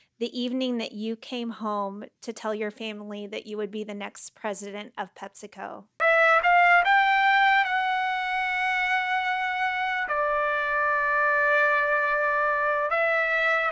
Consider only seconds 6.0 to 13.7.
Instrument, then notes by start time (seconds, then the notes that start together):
trumpet
6.00 E5
6.43 F5
6.84 G5
7.64 F#5
10.08 D5
12.90 E5